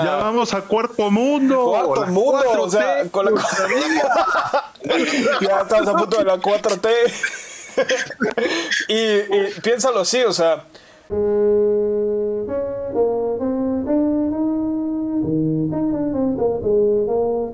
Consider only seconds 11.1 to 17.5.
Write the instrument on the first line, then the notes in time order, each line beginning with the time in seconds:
tuba
11.10 G#3
12.47 C#4
12.94 A#3
13.39 C4
13.86 D4
14.30 D#4
15.23 D#3
15.71 D#4
15.92 D4
16.13 C4
16.38 A#3
16.62 G#3
17.07 A#3